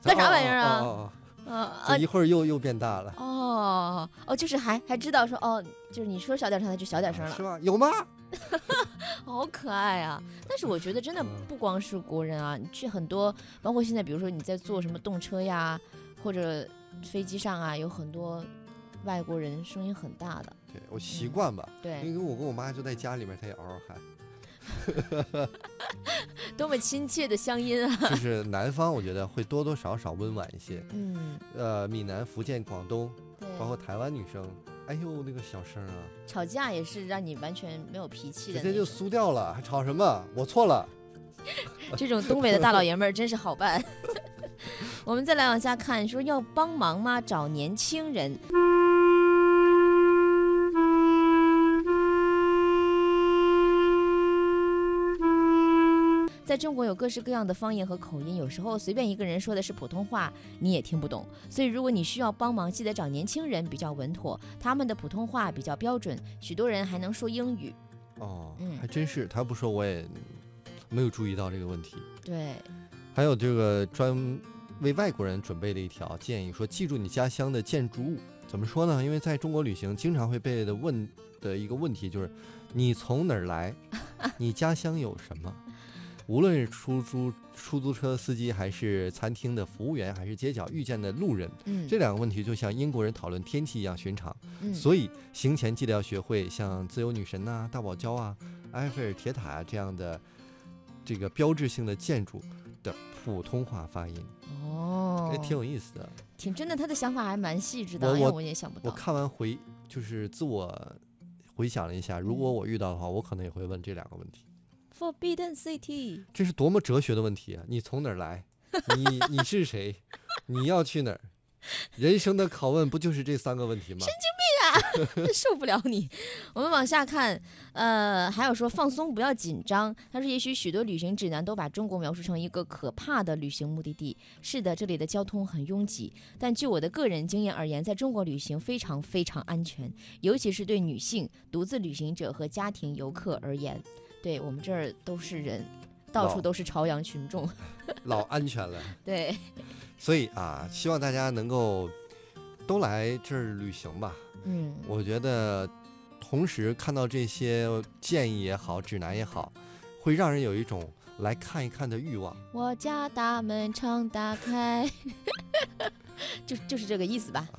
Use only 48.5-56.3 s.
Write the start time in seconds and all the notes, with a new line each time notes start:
48.50 F4
50.71 E4
51.83 F4
55.18 E4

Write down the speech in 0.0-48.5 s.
干啥玩意儿啊？哦哦啊哦啊一会儿又又变大了，哦哦，就是还还知道说哦，就是你说小点声，他就小点声了是，吗？有吗？好可爱啊！但是我觉得真的嗯不光是国人啊，你去很多，包括现在，比如说你在坐什么动车呀，或者飞机上啊，有很多外国人声音很大的，对我习惯吧，对，因为我跟我妈就在家里面，她也嗷嗷喊。多么亲切的乡音啊！就是南方，我觉得会多多少少温婉一些。嗯，呃，闽南、福建、广东，包括台湾女生，哎呦那个小声啊，吵架也是让你完全没有脾气的直接就的那种。酥掉了，还吵什么？我错了。这种东北的大老爷们儿真是好办。我们再来往下看，说要帮忙吗？找年轻人。